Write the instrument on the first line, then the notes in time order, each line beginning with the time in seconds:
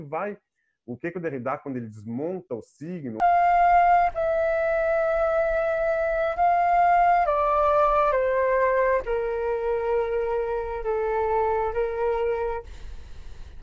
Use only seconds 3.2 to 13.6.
flute
3.20 F5
4.14 E5
6.36 F5
7.25 D5
8.12 C5
9.05 A#4
10.84 A4
11.73 A#4